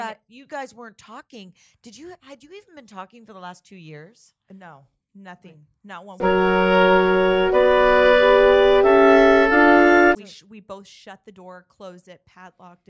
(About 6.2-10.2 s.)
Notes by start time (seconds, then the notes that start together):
6.20 F#3 F#4 A#4 C#5
7.51 B3 B4 D5
8.18 G4
8.82 C#4 A4 E5
9.49 D4 F4 F5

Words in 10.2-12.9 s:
we sh- we both shut the door, closed it, padlocked